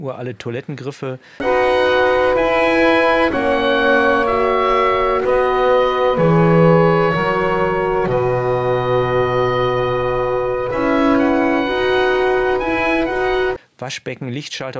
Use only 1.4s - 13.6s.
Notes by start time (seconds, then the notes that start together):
1.40 D#4 F#4 B4 F#5
2.35 E4 G#5
3.30 A#3 C#4 C#5 F#5
4.26 F#4 E5
5.23 B3 B4 D#5
6.17 E3 G#4 C#5
7.13 F#3 F#4 A#4
8.06 B2 B4 D#5
10.70 C#4 E4 E5
11.18 F#5
11.67 D#4 F#4
12.59 E4 G#5
13.05 D#4 F#4 F#5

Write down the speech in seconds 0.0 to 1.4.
Uhr alle Toilettengriffe,